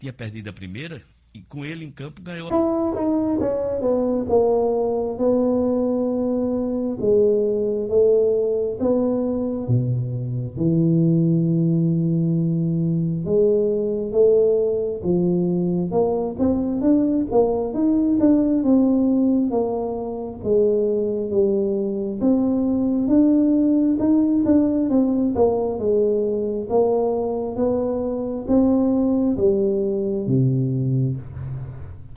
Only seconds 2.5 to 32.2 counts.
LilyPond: \new Staff \with { instrumentName = "tuba" } { \time 4/4 \tempo 4 = 67 e'8 dis'8 cis'8 b8 ais4 b4~ | b4 gis4 a4 b4 | b,4 e2. | gis4 a4 f4 ais8 c'8 |
d'8 ais8 dis'8 d'8 c'4 ais4 | gis4 g4 c'4 d'4 | dis'8 d'8 c'8 ais8 gis4 ais4 | b4 c'4 g4 c4 | }